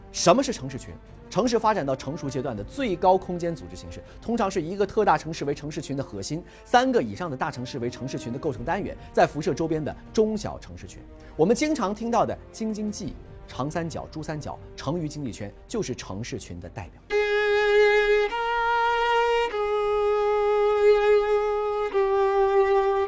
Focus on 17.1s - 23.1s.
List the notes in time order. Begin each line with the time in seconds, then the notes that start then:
17.10 G#4
18.29 A#4
19.51 G#4
21.92 G4